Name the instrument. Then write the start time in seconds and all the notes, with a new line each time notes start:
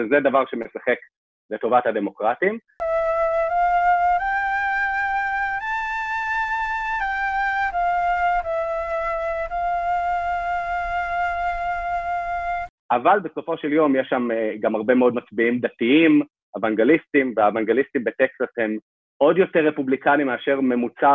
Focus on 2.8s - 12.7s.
flute
2.80 E5
3.49 F5
4.18 G5
5.59 A5
7.00 G5
7.72 F5
8.42 E5
9.49 F5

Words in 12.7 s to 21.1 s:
אבל בסופו של יום יש שם אה, גם הרבה מאוד מצביעים דתיים, אוונגליסטים, והאוונגליסטים בטקסס הם עוד יותר רפובליקנים מאשר ממוצע